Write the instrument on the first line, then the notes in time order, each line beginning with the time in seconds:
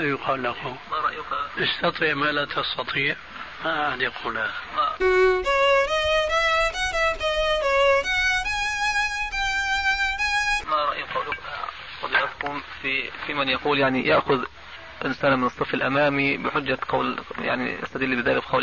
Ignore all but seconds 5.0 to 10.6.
violin
5.00 F#4
5.44 C#5
5.87 D#5
6.29 E5
6.73 F#5
6.92 E5
7.19 D#5
7.62 C#5
8.03 F#5
8.44 G#5
9.31 G5
10.18 G#5